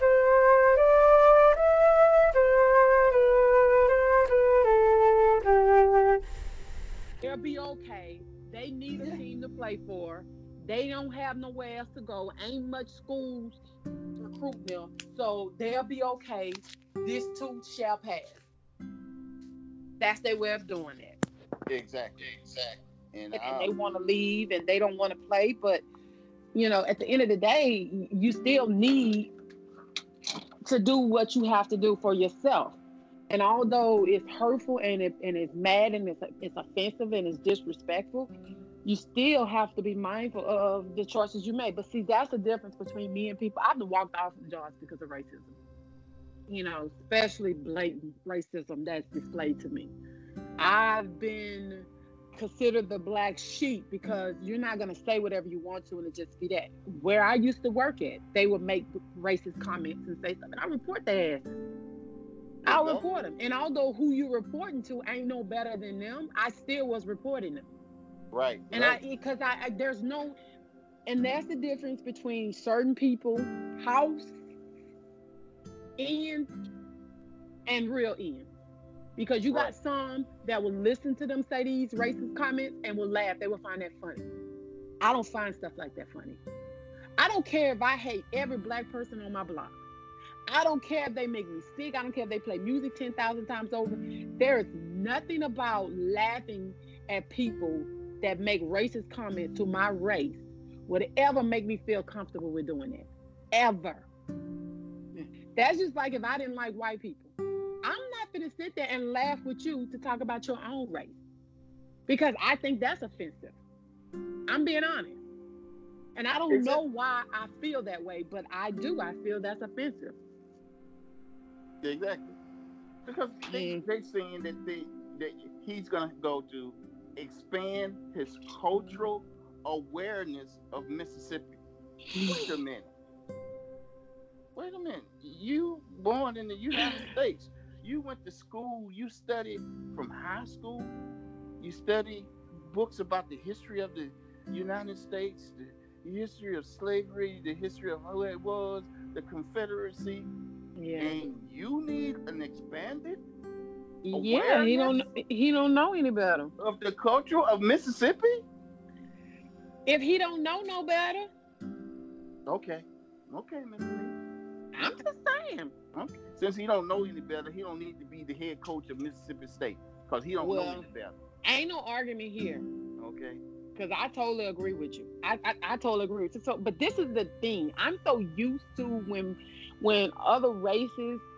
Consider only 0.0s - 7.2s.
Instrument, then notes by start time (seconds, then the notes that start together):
flute
0.00 C5
0.76 D5
1.55 E5
2.34 C5
3.11 B4
3.88 C5
4.29 B4
4.64 A4
5.44 G4